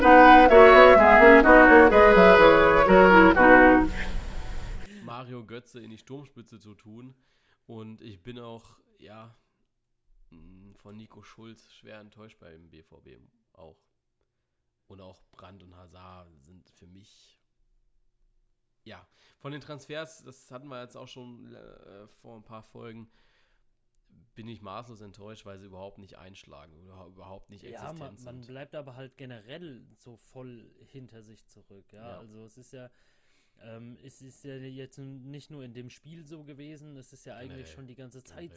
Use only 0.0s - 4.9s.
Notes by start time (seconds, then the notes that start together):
0.00 B3 D#4 B4 F#5
0.48 A#3 F#4 C#5 E5
0.73 B3
0.95 G#3 B3 G#4
1.19 A#3 C#4
1.42 B3 D#4 F#4 D#5
1.66 A#3 C#5
1.88 G#3 G#4 B4 D#5
2.15 F#3 E5
2.37 E3 C#5
2.85 F#3 F#4 A#4
3.10 E4
3.34 B2 D#4 F#4 B4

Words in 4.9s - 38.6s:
Mario Götze in die Sturmspitze zu tun. Und ich bin auch, ja, von Nico Schulz schwer enttäuscht beim BVB auch. Und auch Brandt und Hazard sind für mich. Ja, von den Transfers, das hatten wir jetzt auch schon äh, vor ein paar Folgen, bin ich maßlos enttäuscht, weil sie überhaupt nicht einschlagen oder überhaupt nicht existent ja, man, sind. man bleibt aber halt generell so voll hinter sich zurück. Ja, ja. also es ist ja, ähm, es ist ja jetzt nicht nur in dem Spiel so gewesen, es ist ja eigentlich nee, schon die ganze Zeit nee.